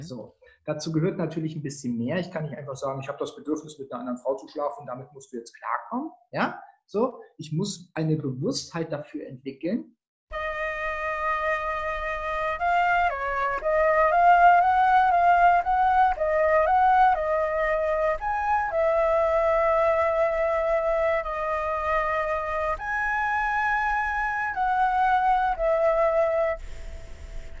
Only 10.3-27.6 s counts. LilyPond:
\new Staff \with { instrumentName = "flute" } { \time 4/4 \tempo 4 = 118 dis''1~ | dis''8 f''4 cis''4 dis''4 f''8~ | f''8 fis''4 f''4 fis''4 dis''8~ | dis''8 fis''4 dis''2 gis''8~ |
gis''8 e''2.~ e''8~ | e''4. dis''2~ dis''8~ | dis''8 gis''2.~ gis''8 | fis''2 e''2 | }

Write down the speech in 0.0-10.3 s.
so. Dazu gehört natürlich ein bisschen mehr. Ich kann nicht einfach sagen, ich habe das Bedürfnis, mit einer anderen Frau zu schlafen, damit musst du jetzt klarkommen. Ja, so. Ich muss eine Bewusstheit dafür entwickeln,